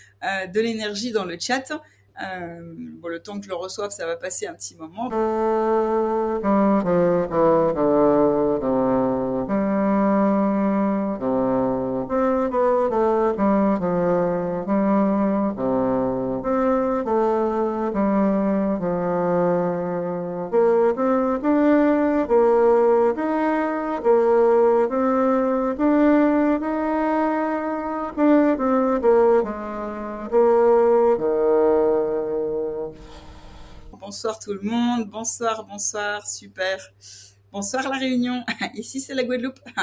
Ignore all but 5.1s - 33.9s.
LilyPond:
\new Staff \with { instrumentName = "bassoon" } { \time 4/4 \tempo 4 = 69 a4. g8 f8 e8 d4 | c4 g2 c4 | c'8 b8 a8 g8 f4 g4 | c4 c'8. a4 g4 f16~ |
f4.~ f16 ais8 c'8 d'4 ais16~ | ais8. dis'4 ais4 c'4 d'16~ | d'8. dis'4.~ dis'16 d'8 c'8 ais8 | gis4 ais4 dis2 | }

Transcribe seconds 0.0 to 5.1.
euh, de l'énergie dans le chat. Euh, bon, le temps que je le reçoive, ça va passer un petit moment.